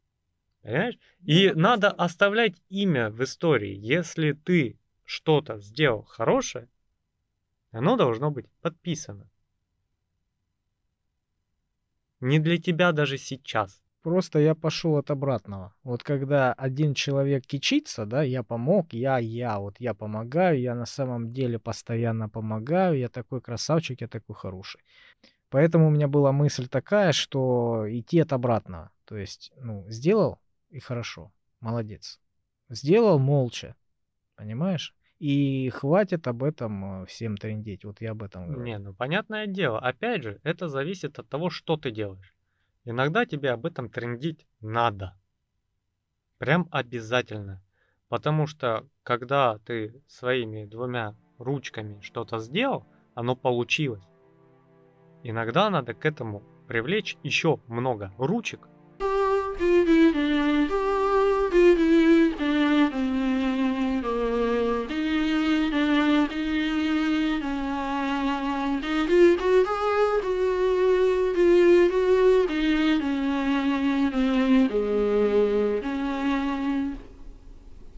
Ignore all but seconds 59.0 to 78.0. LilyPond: \new Staff \with { instrumentName = "viola" } { \time 4/4 \tempo 4 = 107 g'4 f'8 e'8 d'4 g'4~ | g'8 f'8 e'4 d'4 c'4~ | c'4 ais4. dis'4. | d'4 dis'2 cis'4~ |
cis'4. dis'8 f'8 fis'8 gis'4 | fis'2 f'4 fis'4 | dis'4 cis'2 c'4 | gis2 cis'2 | }